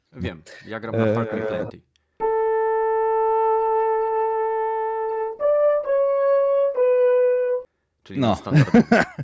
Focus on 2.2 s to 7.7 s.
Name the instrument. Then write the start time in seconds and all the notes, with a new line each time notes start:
horn
2.20 A4
5.39 D5
5.84 C#5
6.75 B4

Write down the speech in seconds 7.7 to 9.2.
Czyli no. na standardowym.